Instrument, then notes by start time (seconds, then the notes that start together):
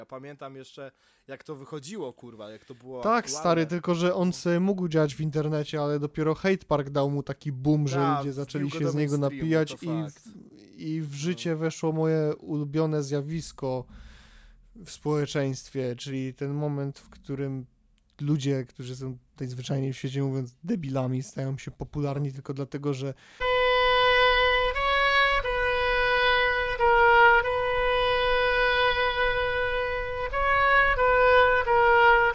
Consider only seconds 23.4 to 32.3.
oboe
23.40 B4
24.74 C#5
25.43 B4
26.78 A#4
27.43 B4
30.32 C#5
30.97 B4
31.66 A#4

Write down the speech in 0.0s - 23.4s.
Ja pamiętam jeszcze, jak to wychodziło, kurwa, jak to było Tak, aktualne. stary, tylko że on sobie mógł działać w internecie, ale dopiero Hate Park dał mu taki boom, że Tak, ludzie zaczęli się z niego napijać i, i w życie weszło moje ulubione zjawisko w społeczeństwie, czyli ten moment, w którym ludzie, którzy są najzwyczajniej w świecie mówiąc debilami, stają się popularni tylko dlatego, że